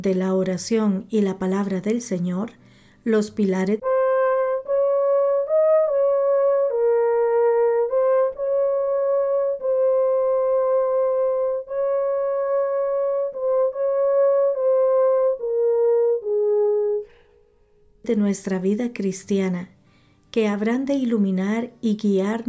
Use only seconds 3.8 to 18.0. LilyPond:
\new Staff \with { instrumentName = "horn" } { \time 4/4 \tempo 4 = 145 c''2 cis''2 | dis''4 cis''2 ais'4~ | ais'2 c''4 cis''4~ | cis''2 c''2~ |
c''2. cis''4~ | cis''2. c''4 | cis''2 c''2 | ais'2 gis'2 | }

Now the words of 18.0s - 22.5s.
de nuestra vida cristiana, que habrán de iluminar y guiar